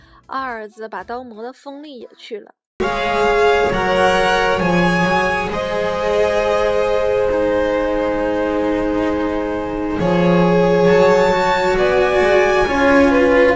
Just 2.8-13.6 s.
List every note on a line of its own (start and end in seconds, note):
2.80 3.70 G#3
2.80 3.72 G#4
2.80 5.49 C#5
2.80 3.72 F5
3.71 4.60 F#3
3.71 4.60 A#4
3.71 4.58 F#5
4.58 5.04 F3
4.58 7.29 G#4
4.58 5.48 G#5
5.04 5.49 F#3
5.50 9.98 G#3
5.50 9.99 C5
5.50 7.30 D#5
7.30 9.98 D#4
7.30 10.86 G#5
9.98 10.87 F3
9.98 11.32 G#4
9.98 11.77 C#5
10.86 11.77 F#3
10.86 11.76 A5
11.32 12.66 F#4
11.77 12.21 B3
11.77 12.67 D5
11.77 13.55 G#5
12.21 12.65 G#3
12.66 13.55 C#4
12.66 13.55 F4
12.66 13.10 C#5
13.10 13.55 B4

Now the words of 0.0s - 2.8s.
二儿子把刀磨得锋利也去了。